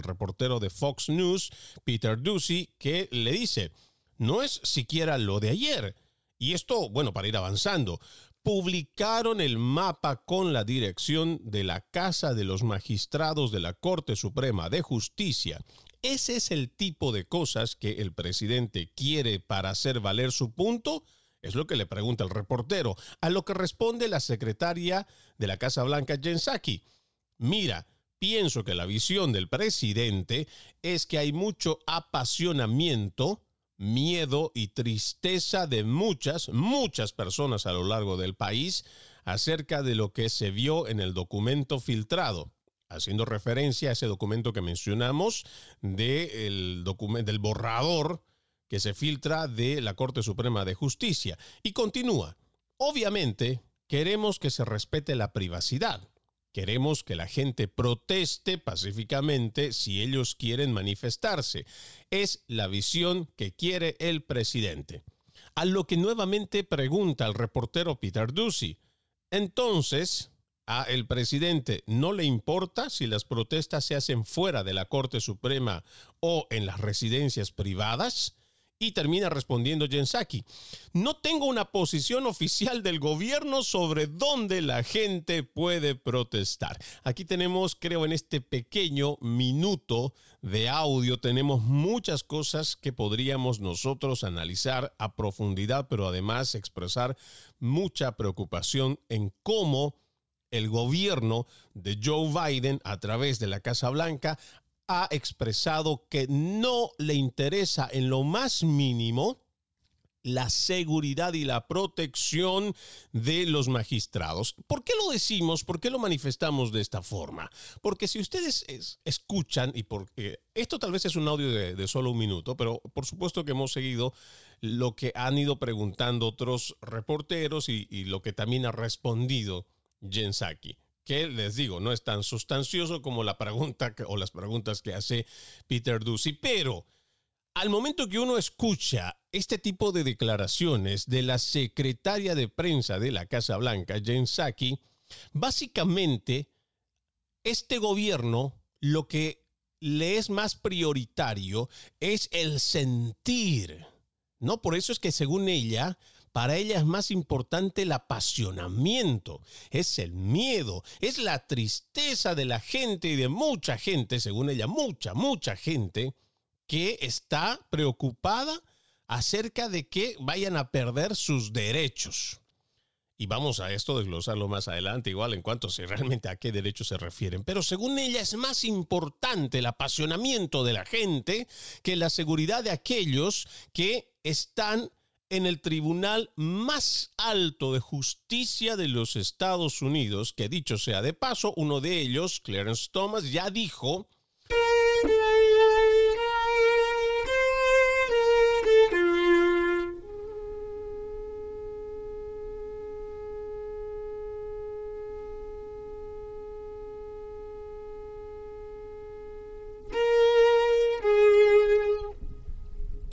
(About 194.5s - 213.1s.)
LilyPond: \new Staff \with { instrumentName = "violin" } { \time 4/4 \tempo 4 = 109 ais'4 a'2 ais'4~ | ais'4 c''4. ais'4 a'8 | f'2 gis'2~ | gis'1~ |
gis'1~ | gis'1~ | gis'1 | ais'2 gis'2 | }